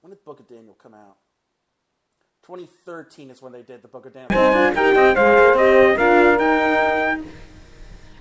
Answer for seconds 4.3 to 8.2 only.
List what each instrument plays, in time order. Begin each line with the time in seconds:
4.30 cello C4, horn D#4, saxophone C5, trumpet G#5
4.52 cello D4, horn F4
4.74 cello D#4, horn G4, saxophone A#4, trumpet G5
4.95 cello C4, saxophone D#5
5.13 cello G#3, horn G#4, saxophone C5, trumpet F5
5.38 cello A#3
5.53 cello C4, horn G4, trumpet D#5
5.95 cello D4, horn F4, saxophone A#4, trumpet F5
6.37 horn D#4, cello D#4, trumpet G5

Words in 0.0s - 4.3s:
When did the Book of Daniel come out? 2013 is when they did the Book of Daniel.